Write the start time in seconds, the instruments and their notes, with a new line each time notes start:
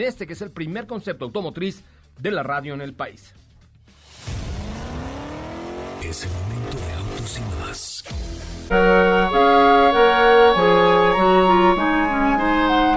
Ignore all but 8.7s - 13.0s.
8.70 bassoon F#3, clarinet A#4, oboe C#5, flute F#5
9.30 bassoon C#4, clarinet G#4, flute F5
9.91 bassoon A#3, clarinet A#4, flute F#5
10.53 bassoon F3, clarinet G#4, flute G#5
11.12 bassoon F#3, clarinet F#4, flute A#5
11.46 clarinet F4
11.75 bassoon G#3, clarinet D#4, flute G#5
12.09 clarinet C#4
12.37 clarinet D#4, oboe C5
12.67 flute F#5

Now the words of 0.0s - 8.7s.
este que es el primer concepto automotriz de la radio en el país. Es el momento de y más.